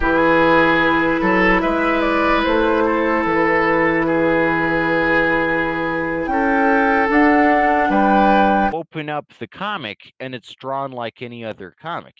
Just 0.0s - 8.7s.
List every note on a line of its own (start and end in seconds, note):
0.00 1.19 E3
0.00 7.08 E4
0.00 1.20 G#4
0.00 1.60 B4
1.20 1.62 F#3
1.20 1.61 A4
1.60 2.44 G#3
1.60 2.83 B4
1.60 2.00 E5
2.00 2.41 D5
2.43 3.25 A3
2.43 3.24 C5
2.85 4.06 A4
3.25 6.27 E3
3.25 6.26 B4
4.06 6.29 G#4
6.26 7.08 C#4
6.26 7.90 A4
6.26 7.07 G5
7.08 8.70 D4
7.08 7.89 D4
7.08 7.91 F#5
7.89 8.70 G3
7.89 8.71 B4
7.89 8.72 G5